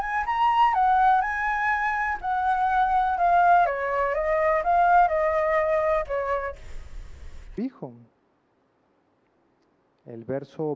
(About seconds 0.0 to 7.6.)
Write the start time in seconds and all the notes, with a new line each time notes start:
0.00 G#5
0.26 A#5
0.74 F#5
1.21 G#5
2.21 F#5
3.17 F5
3.66 C#5
4.14 D#5
4.63 F5
5.07 D#5
6.07 C#5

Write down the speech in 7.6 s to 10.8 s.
hijo. El verso